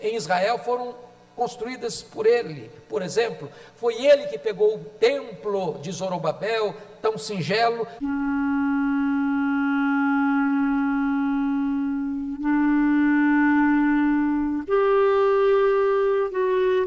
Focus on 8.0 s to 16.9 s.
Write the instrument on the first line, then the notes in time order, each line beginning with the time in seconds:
clarinet
8.00 C#4
12.40 D4
14.67 G4
16.31 F#4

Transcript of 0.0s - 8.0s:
em Israel foram construídas por ele. Por exemplo, foi ele que pegou o templo de Zorobabel, tão singelo,